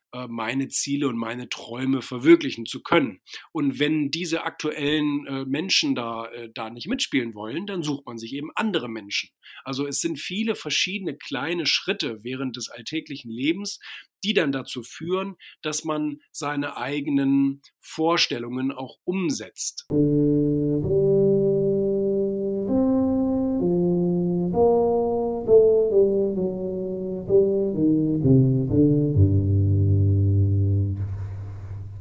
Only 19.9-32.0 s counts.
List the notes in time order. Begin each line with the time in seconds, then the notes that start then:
19.90 D3
20.83 G3
22.68 C4
23.60 F3
24.53 A#3
25.46 A3
25.90 G3
26.35 F#3
27.27 G3
27.73 D#3
28.23 C3
28.70 D3
29.14 G2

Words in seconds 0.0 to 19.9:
äh, meine Ziele und meine Träume verwirklichen zu können. Und wenn diese aktuellen äh, Menschen da, äh, da nicht mitspielen wollen, dann sucht man sich eben andere Menschen. Also es sind viele verschiedene kleine Schritte während des alltäglichen Lebens, die dann dazu führen, dass man seine eigenen Vorstellungen auch umsetzt.